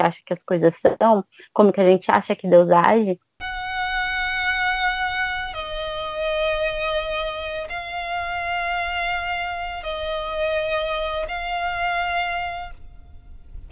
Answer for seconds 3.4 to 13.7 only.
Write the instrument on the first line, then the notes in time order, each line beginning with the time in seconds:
violin
3.40 F#5
5.53 D#5
7.69 F5
9.83 D#5
11.28 F5